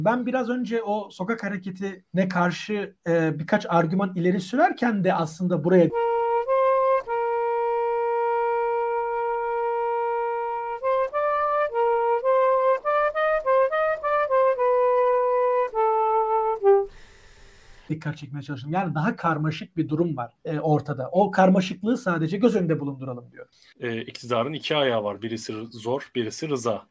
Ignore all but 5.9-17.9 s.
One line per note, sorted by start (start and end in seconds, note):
5.90 6.45 A#4
6.45 7.03 C5
7.06 10.81 A#4
10.81 11.09 C5
11.11 11.69 D5
11.69 12.22 A#4
12.22 12.79 C5
12.83 13.12 D5
13.13 13.42 D#5
13.43 13.69 C5
13.69 13.98 D#5
14.01 14.27 D5
14.27 14.55 C5
14.55 15.70 B4
15.72 16.58 A4
16.59 16.88 G4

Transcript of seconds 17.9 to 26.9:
dikkat çekmeye çalıştım. Yani daha karmaşık bir durum var e, ortada. O karmaşıklığı sadece göz önünde bulunduralım diyor. e, iktidarın iki ayağı var. Birisi zor, birisi rıza.